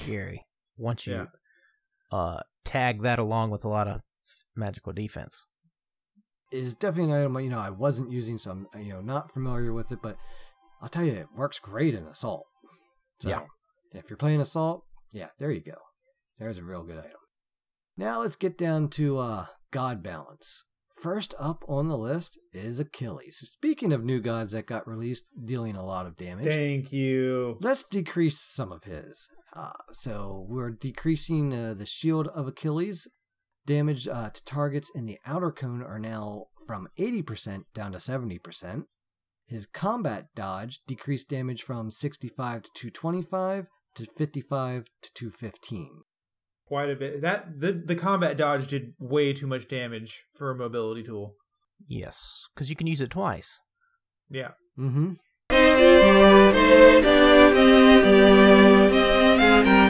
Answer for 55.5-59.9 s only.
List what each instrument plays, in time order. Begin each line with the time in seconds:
55.50 cello C4, viola D#4, violin C5 D#5
55.78 viola F4, violin D5
56.00 cello G3, viola G4
56.27 violin B4
56.51 cello A3, viola D#4, violin C5
57.01 cello B3, viola D4, violin G4 D5
57.52 cello C4, viola C4, violin D#5
58.02 cello G3, viola B3, violin D5
58.88 viola C4, cello C4, violin D#5
59.38 cello G#3, violin G#4 F5
59.64 cello G3, violin A#4 G5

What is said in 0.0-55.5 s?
scary. Once you Yeah. uh, tag that along with a lot of magical defense. is definitely an item you know I wasn't using, so I'm you know not familiar with it. But I'll tell you, it works great in assault. So, Yeah. If you're playing assault, yeah, there you go. There's a real good item. Now let's get down to uh, god balance. First up on the list is Achilles. Speaking of new gods that got released, dealing a lot of damage. Thank you. Let's decrease some of his. Uh, so we're decreasing uh, the shield of Achilles. Damage uh, to targets in the outer cone are now from 80% down to 70%. His combat dodge decreased damage from 65 to 225 to 55 to 215. Quite a bit. That the the combat dodge did way too much damage for a mobility tool. Yes, because you can use it twice. Yeah. Mm-hmm.